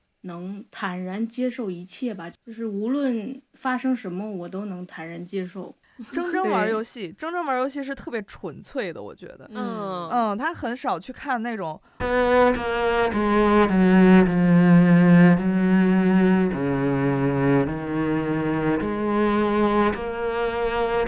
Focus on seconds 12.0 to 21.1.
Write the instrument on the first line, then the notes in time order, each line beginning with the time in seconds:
cello
12.00 B3
12.55 A#3
13.13 G#3
13.69 F#3
14.26 F3
15.37 F#3
16.53 C#3
17.67 D#3
18.80 G#3
19.93 A#3